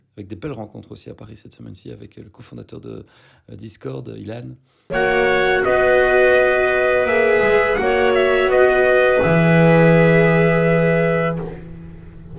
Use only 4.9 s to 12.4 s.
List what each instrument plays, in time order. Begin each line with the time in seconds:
4.90 double bass A#3, viola F#4, clarinet C#5, trumpet F#5
5.64 double bass B3, clarinet B4, trumpet D#5
7.04 double bass A#3, viola G#4, trumpet E5
7.41 double bass G#3
7.75 double bass A#3, viola F#4, trumpet F#5
7.82 clarinet C#5
8.14 trumpet E5
8.46 double bass B3, clarinet B4, trumpet D#5
9.21 double bass E3, viola G#4, trumpet E5